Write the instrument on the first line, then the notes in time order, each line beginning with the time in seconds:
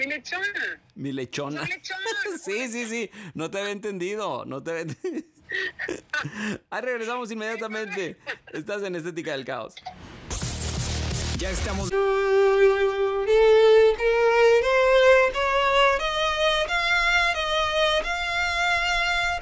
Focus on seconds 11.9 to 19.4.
violin
11.90 G4
13.26 A4
13.98 A#4
14.62 C5
15.33 C#5
15.99 D#5
16.67 F5
17.34 D#5
18.03 F5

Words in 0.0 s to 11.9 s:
lechona. Mi lechona. Un lechón. Sí, sí, sí. No te había entendido. No te había entendido. Ahí regresamos inmediatamente. Estás en Estética del Caos. Ya estamos